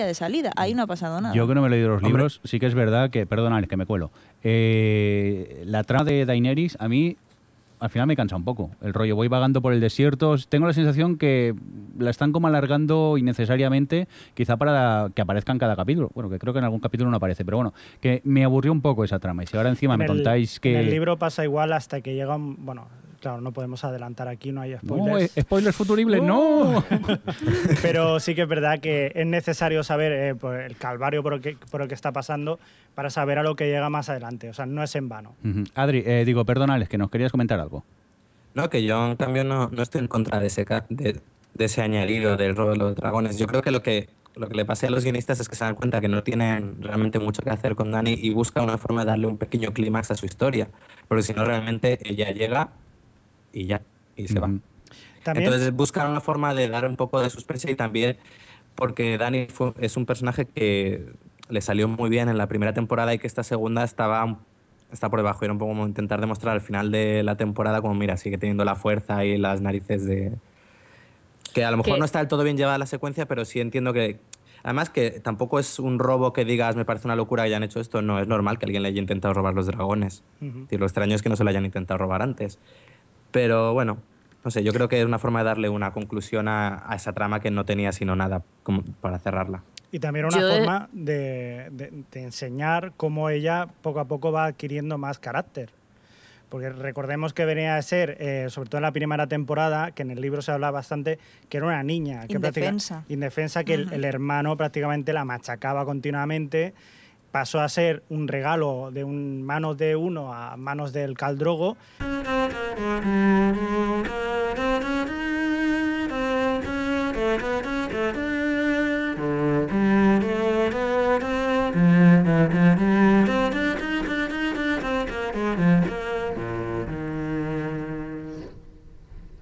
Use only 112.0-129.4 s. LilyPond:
\new Staff \with { instrumentName = "cello" } { \time 4/4 \tempo 4 = 117 cis'8 c'8 ais8 gis8 g4 gis4 | ais4 c'8 cis'8 dis'2 | c'4 cis'4 a8 b8 cis'8 a8 | d'2 d4 g4 |
a4 b4 c'4 f4 | e8 f8 g4 c'8 d'8 dis'8 d'8 | dis'8 d'8 c'8 ais8 gis8 f8 ais4 | ais,4 dis2. | }